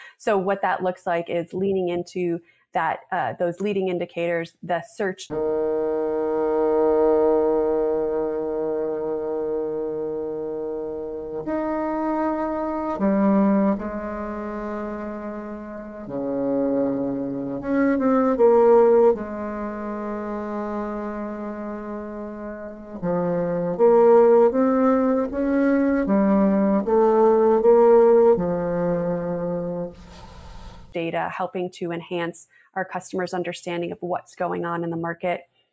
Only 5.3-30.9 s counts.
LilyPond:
\new Staff \with { instrumentName = "bassoon" } { \time 4/4 \tempo 4 = 78 dis1~ | dis1 | dis'2 g4 gis4~ | gis2 cis2 |
cis'8 c'8 ais4 gis2~ | gis2. f4 | ais4 c'4 cis'4 g4 | a4 ais4 f2 | }